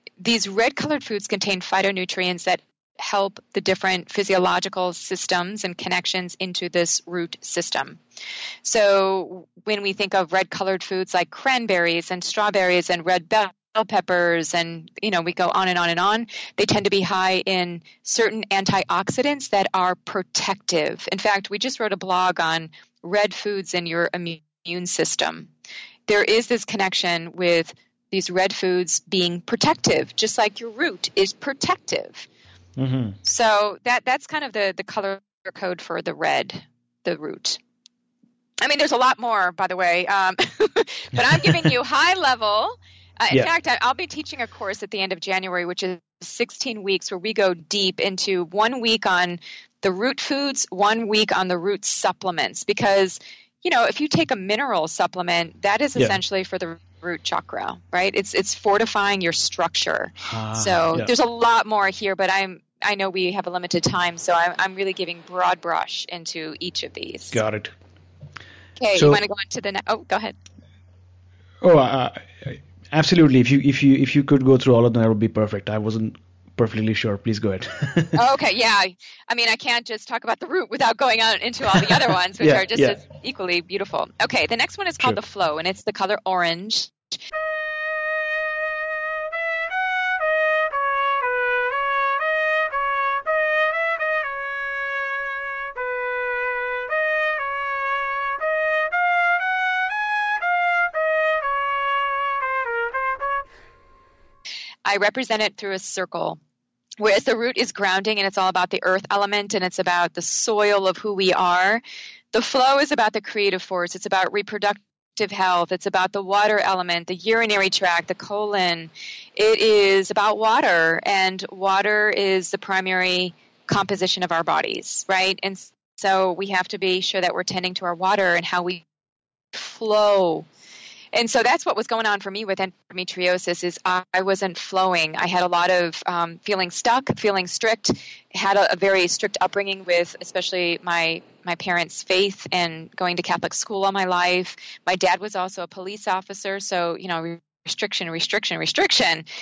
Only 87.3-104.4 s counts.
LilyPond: \new Staff \with { instrumentName = "trumpet" } { \time 4/4 \tempo 4 = 119 dis''1 | e''8. fis''4 dis''4 cis''4 b'16~ | b'8. cis''4 dis''4 cis''4 dis''16~ | dis''8. e''8 dis''8 cis''2~ cis''16~ |
cis''8. b'2~ b'16 dis''4 | cis''2 dis''4 f''4 | fis''4 gis''4 f''4 dis''4 | cis''2 c''8 ais'8 c''8 cis''8 | }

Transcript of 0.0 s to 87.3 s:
these red colored foods contain phytonutrients that help the different physiological systems and connections into this root system. So when we think of red colored foods like cranberries and strawberries and red bell peppers and you know we go on and on and on they tend to be high in certain antioxidants that are protective. In fact we just wrote a blog on red foods in your immune system. There is this connection with these red foods being protective just like your root is protective hmm so that that's kind of the the color code for the red, the root. I mean, there's a lot more, by the way, um, but I'm giving you high level. Uh, in Yeah. fact, I, I'll be teaching a course at the end of January, which is 16 weeks, where we go deep into one week on the root foods, one week on the root supplements, because you know if you take a mineral supplement, that is Yeah. essentially for the root chakra, right? It's it's fortifying your structure. Ah, So yeah. there's a lot more here, but I'm I know we have a limited time, so I'm, I'm really giving broad brush into each of these. got it. Okay, So- you want to go on to the next? Oh, go ahead. Oh, uh, absolutely. If you if you if you could go through all of them, that would be perfect. I wasn't perfectly sure. Please go ahead. Oh, okay, yeah. I mean, I can't just talk about the root without going on into all the other ones, which Yeah, are just yeah. as equally beautiful. Okay, the next one is called the flow, and it's the color orange.